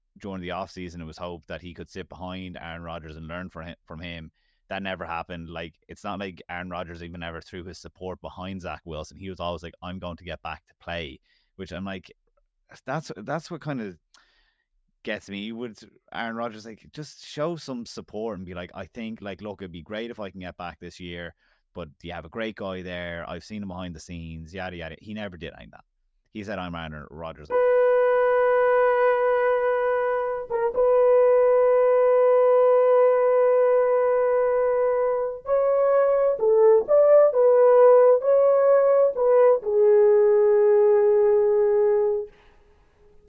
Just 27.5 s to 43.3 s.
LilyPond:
\new Staff \with { instrumentName = "horn" } { \time 4/4 \tempo 4 = 130 b'1~ | b'2~ b'8 ais'8 b'4~ | b'1~ | b'1~ |
b'4~ b'16 cis''2 a'8.~ | a'16 d''4 b'2 cis''8.~ | cis''4~ cis''16 b'4 gis'4.~ gis'16~ | gis'1 | }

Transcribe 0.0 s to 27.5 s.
during the offseason, it was hoped that he could sit behind Aaron Rodgers and learn from him, from him. That never happened. Like it's not like Aaron Rodgers even ever threw his support behind Zach Wilson. He was always like, "I'm going to get back to play," which I'm like, that's that's what kind of gets me. Would Aaron Rodgers like just show some support and be like, "I think like, look, it'd be great if I can get back this year." But you have a great guy there. I've seen him behind the scenes, yada yada. He never did of that he said I'm Aaron Rodgers.